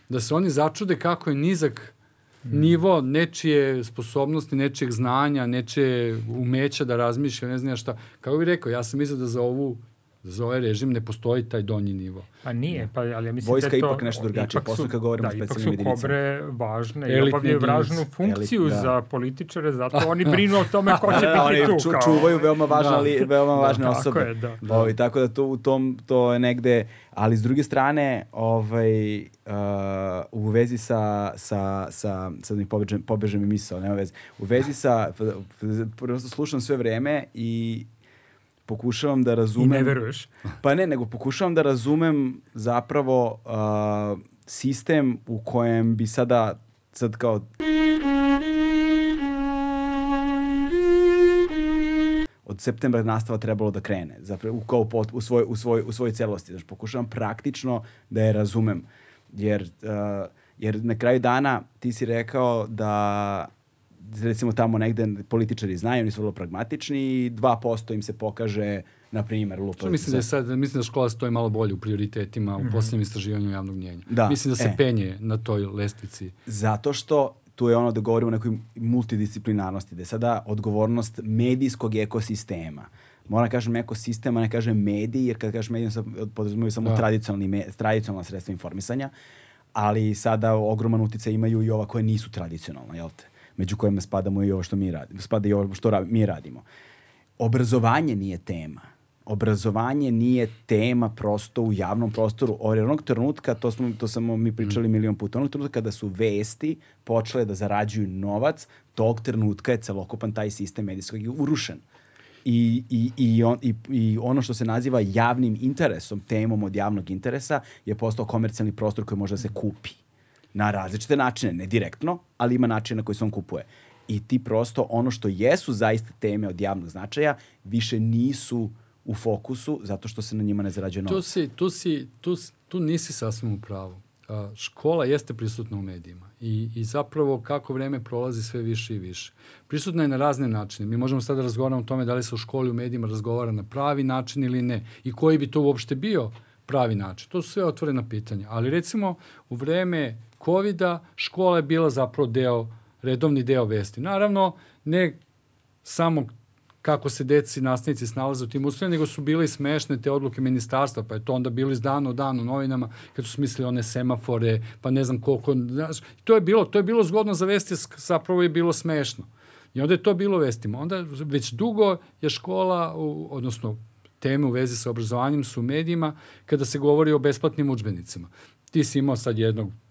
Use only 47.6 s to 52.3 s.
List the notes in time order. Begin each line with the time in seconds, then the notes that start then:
47.60 D#4
48.02 C#4
48.40 D#4
49.18 C#4
50.70 F4
51.50 D#4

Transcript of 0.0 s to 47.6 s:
Da se oni začude kako je nizak nivo nečije sposobnosti, nečijeg znanja, nečije umeća da razmišlja, ne znam ja šta. Kako bih rekao, ja sam mislio da za ovu za ovaj režim ne postoji taj donji nivo. Pa nije, pa, ali ja mislim Vojska da je to... ipak nešto drugačije, su- kad govorimo o da, ipak specijalnim su jedinicama. kobre važne i Elitne obavljaju važnu funkciju Elit, da. za političare, zato oni brinu o tome ko će Da, biti tu. ču, kao- čuvaju veoma važne, Da. ali, veoma Da, važne tako osobe. je, da. Ovaj, tako da to u tom to je negde, ali s druge strane, ovaj uh, u vezi sa sa sa sad mi pobežem pobeže mi misao, nema veze. U vezi sa prosto slušam sve vreme i pokušavam da I razumem ne veruješ. Pa ne, nego pokušavam da razumem zapravo uh, sistem u kojem bi sada, sad kao